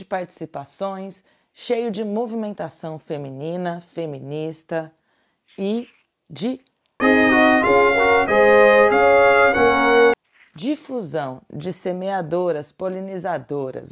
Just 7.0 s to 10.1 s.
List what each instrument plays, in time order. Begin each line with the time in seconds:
7.00 tuba C4, horn D#4, trombone G#4, trumpet D#5
7.31 trombone F#4
7.61 tuba C#4, trombone F4, horn G#4, trumpet F5
7.94 trombone F#4, horn A#4
8.27 tuba G#3, trombone G#4, horn C5, trumpet D#5
8.90 tuba C#4, horn C#5, trumpet F5
9.52 tuba A#3, trombone C#4, horn A#4, trumpet F#5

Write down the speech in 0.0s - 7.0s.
participações, cheio de movimentação feminina, feminista e de